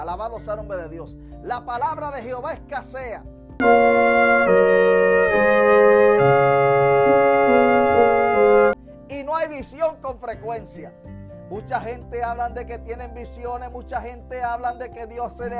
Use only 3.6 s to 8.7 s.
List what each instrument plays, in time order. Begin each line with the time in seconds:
3.60 tuba A#3, trombone F4, horn C#5, trumpet F5
4.45 tuba F#3, trombone A#4, trumpet D#5
5.29 tuba G#3, trombone G#4, horn C5
6.14 tuba C#3, horn C#5, trumpet F5
7.05 tuba C#4
7.46 tuba B3
7.93 tuba A#3
8.32 tuba G#3, horn C5